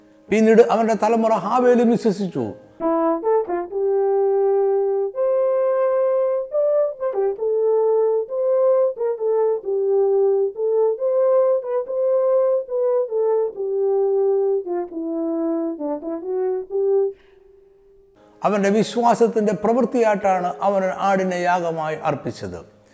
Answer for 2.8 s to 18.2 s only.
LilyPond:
\new Staff \with { instrumentName = "horn" } { \time 4/4 \tempo 4 = 134 e'4 a'8 f'8 g'2~ | g'4~ g'16 c''2~ c''8.~ | c''16 d''4 c''8 g'8 a'4.~ a'16~ | a'16 c''4. ais'8 a'4 g'8.~ |
g'4~ g'16 a'4 c''4. b'16~ | b'16 c''4.~ c''16 b'4 a'4 | g'2~ g'8 f'8 e'4~ | e'4 d'8 e'8 fis'4 g'4 | }